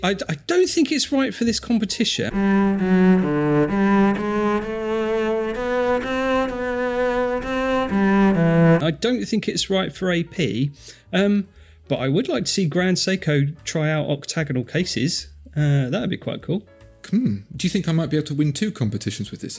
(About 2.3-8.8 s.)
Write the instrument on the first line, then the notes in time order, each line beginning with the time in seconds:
cello
2.32 G3
2.79 F#3
3.22 D3
3.68 G3
4.17 G#3
4.62 A3
5.55 B3
6.03 C4
6.49 B3
7.42 C4
7.90 G3
8.35 E3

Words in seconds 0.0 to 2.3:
I, I don't think it's right for this competition.